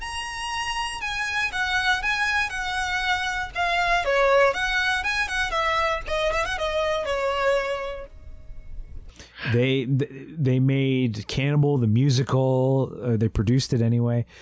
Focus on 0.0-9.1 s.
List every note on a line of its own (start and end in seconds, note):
0.00 1.01 A#5
1.01 1.51 G#5
1.52 2.02 F#5
2.02 2.49 G#5
2.49 3.50 F#5
3.55 4.04 F5
4.04 4.53 C#5
4.53 5.03 F#5
5.03 5.28 G#5
5.28 5.50 F#5
5.50 6.01 E5
6.07 6.32 D#5
6.32 6.45 E5
6.45 6.58 F#5
6.58 7.05 D#5
7.05 8.06 C#5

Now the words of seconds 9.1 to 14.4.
They they made Cannibal the musical. Uh, they produced it anyway.